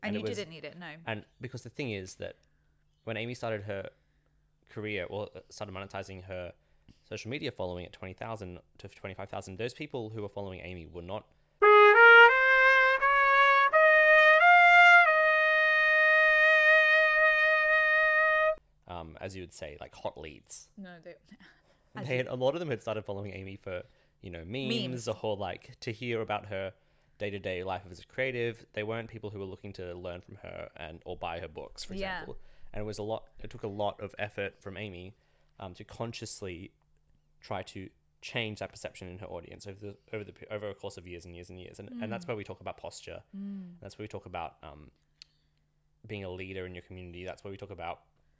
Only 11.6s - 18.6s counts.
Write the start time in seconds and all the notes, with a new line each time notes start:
11.62 G#4
11.94 A#4
12.28 C5
13.00 C#5
13.72 D#5
14.40 F5
15.05 D#5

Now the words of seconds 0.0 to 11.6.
And, and you was, didn't need it, no. And because the thing is that when Amy started her career or started monetizing her social media following at 20,000 to 25,000, those people who were following Amy were not,